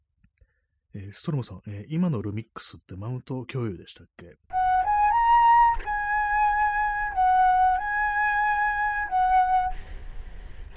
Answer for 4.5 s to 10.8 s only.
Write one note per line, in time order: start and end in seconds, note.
4.50 4.83 F#5
4.84 5.10 G#5
5.10 5.75 A#5
5.85 7.12 G#5
7.12 7.77 F#5
7.77 9.08 G#5
9.08 9.73 F#5